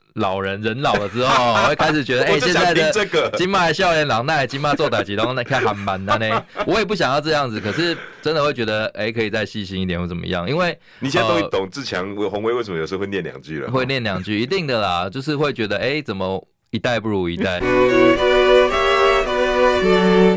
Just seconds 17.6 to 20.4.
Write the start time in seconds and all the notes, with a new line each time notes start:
17.60 B2 D4 F#4 B4
17.88 E4 C#5
18.16 B3 F#4 B4 D5
18.68 G4 C#5 E5
18.74 A#3
19.24 B3 F#4 B4 D5
19.81 F#3 A4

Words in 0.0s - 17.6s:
老人人老了之后，我 会开始觉得，哎，现在的金马笑脸郎，那金马做打击，然后那看韩版的呢。我也不想要这样子，可是真的会觉得，哎，可以再细心一点或怎么样？因为你现在终于懂志强、呃、红威为什么有时候会念两句了。会念两句，一定的啦，就是会觉得，哎，怎么一代不如一代？